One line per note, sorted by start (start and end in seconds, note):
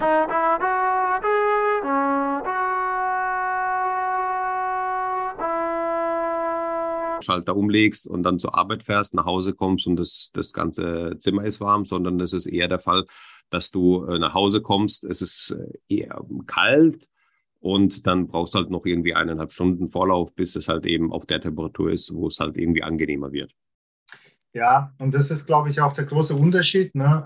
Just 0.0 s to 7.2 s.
0.00 0.28 D#4
0.29 0.60 E4
0.60 1.21 F#4
1.22 1.83 G#4
1.83 2.44 C#4
2.45 5.36 F#4
5.39 7.21 E4